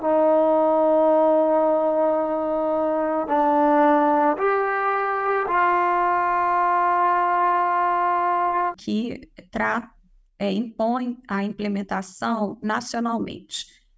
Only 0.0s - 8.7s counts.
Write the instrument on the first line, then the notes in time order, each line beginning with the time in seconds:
trombone
0.00 D#4
3.27 D4
4.37 G4
5.47 F4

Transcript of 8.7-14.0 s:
que tra é, impõe a implementação nacionalmente.